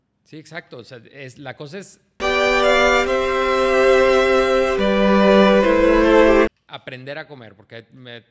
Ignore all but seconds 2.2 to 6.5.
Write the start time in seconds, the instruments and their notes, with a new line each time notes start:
2.20 cello B3, viola G4, violin D5 G5
2.62 violin F5
3.05 cello C4, violin C5 E5
4.77 cello G3, violin B4 D5
5.61 cello A3, viola E4, violin C5
6.04 violin A4
6.25 violin G4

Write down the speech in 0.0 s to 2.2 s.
Sí, exacto. O sea, es, la cosa es